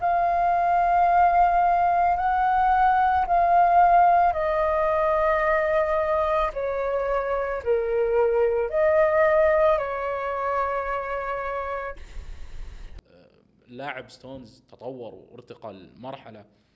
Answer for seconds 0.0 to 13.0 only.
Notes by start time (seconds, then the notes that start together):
0.00 F5
2.16 F#5
3.26 F5
4.33 D#5
6.53 C#5
7.63 A#4
8.70 D#5
9.78 C#5